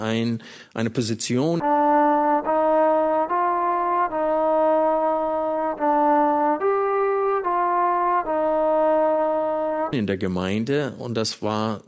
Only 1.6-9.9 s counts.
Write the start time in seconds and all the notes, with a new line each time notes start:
1.60 D4
2.45 D#4
3.29 F4
4.10 D#4
5.77 D4
6.60 G4
7.43 F4
8.25 D#4